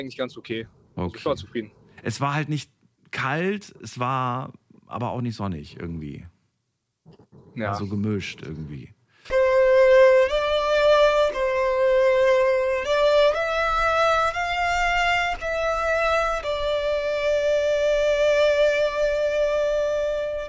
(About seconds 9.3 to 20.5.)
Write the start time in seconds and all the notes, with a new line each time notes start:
9.30 C5
10.28 D5
11.33 C5
12.85 D5
13.34 E5
14.33 F5
15.41 E5
16.42 D5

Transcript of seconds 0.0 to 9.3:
eigentlich ganz okay. Also ich war Okay. zufrieden. Es war halt nicht kalt, es war aber auch nicht sonnig irgendwie. Ja. Also gemischt irgendwie.